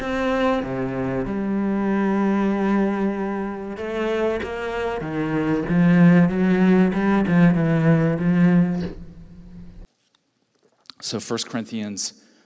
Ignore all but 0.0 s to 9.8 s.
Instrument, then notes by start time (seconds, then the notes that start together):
cello
0.00 C4
0.63 C3
1.25 G3
3.77 A3
4.42 A#3
5.00 D#3
5.68 F3
6.28 F#3
6.93 G3
7.27 F3
7.54 E3
8.18 F3